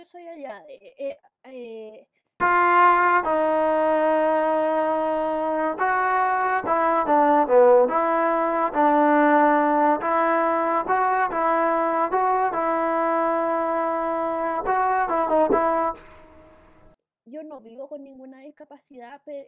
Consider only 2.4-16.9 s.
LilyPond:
\new Staff \with { instrumentName = "trombone" } { \time 4/4 \tempo 4 = 142 f'2 dis'2~ | dis'1 | fis'2 e'4 d'4 | b4 e'2 d'4~ |
d'2 e'2 | fis'4 e'2 fis'4 | e'1~ | e'4 fis'4 e'8 dis'8 e'4 | }